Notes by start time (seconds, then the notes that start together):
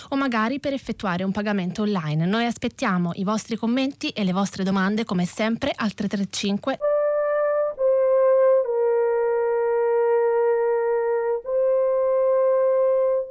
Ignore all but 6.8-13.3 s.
6.80 D5
7.77 C5
8.65 A#4
11.44 C5